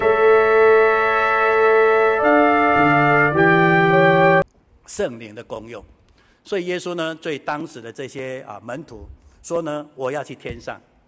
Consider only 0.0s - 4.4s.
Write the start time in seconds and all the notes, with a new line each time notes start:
0.00 A3 A4 C#5 E5
2.18 D4 D5 F5
2.76 D3
3.31 E3 G4 G5
3.89 C#5